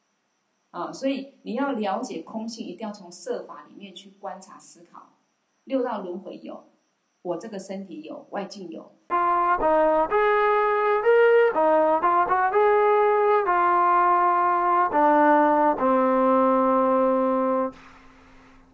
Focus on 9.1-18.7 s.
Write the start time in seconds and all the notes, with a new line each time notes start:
9.10 F4
9.61 D#4
10.10 G#4
11.03 A#4
11.53 D#4
12.02 F4
12.28 F#4
12.52 G#4
13.45 F4
14.92 D4
15.78 C4